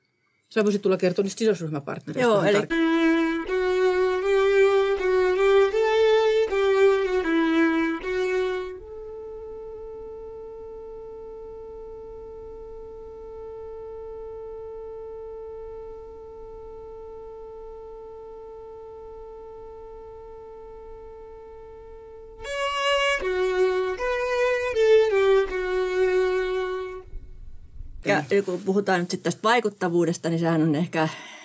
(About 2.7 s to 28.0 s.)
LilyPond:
\new Staff \with { instrumentName = "violin" } { \time 4/4 \tempo 4 = 79 e'4 fis'4 g'4 fis'8 g'8 | a'4 g'8. fis'16 e'4 fis'4 | a'1~ | a'1~ |
a'1~ | a'1~ | a'2 cis''4 fis'4 | b'4 a'8 g'8 fis'2 | }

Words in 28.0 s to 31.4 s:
eli kun puhutaan nyt sitten tästä vaikuttavuudesta, niin sehän on ehkä